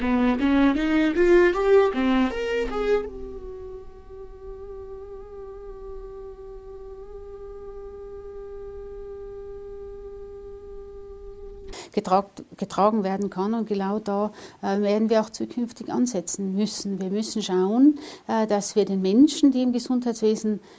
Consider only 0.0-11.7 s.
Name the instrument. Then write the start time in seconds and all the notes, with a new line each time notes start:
viola
0.00 B3
0.40 C#4
0.75 D#4
1.15 F4
1.53 G4
1.93 C4
2.30 A#4
2.70 G#4
3.05 G4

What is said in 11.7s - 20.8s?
getragen werden kann. Und genau da werden wir auch zukünftig ansetzen müssen. Wir müssen schauen, dass wir den Menschen, die im Gesundheitswesen